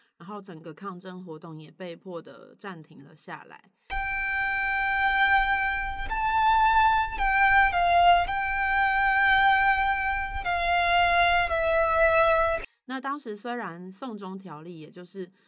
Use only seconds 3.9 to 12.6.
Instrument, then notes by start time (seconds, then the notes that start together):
violin
3.90 G5
6.09 A5
7.18 G5
7.72 F5
8.27 G5
10.44 F5
11.49 E5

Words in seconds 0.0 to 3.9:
然后整个抗争活动也被迫的暂停了下来。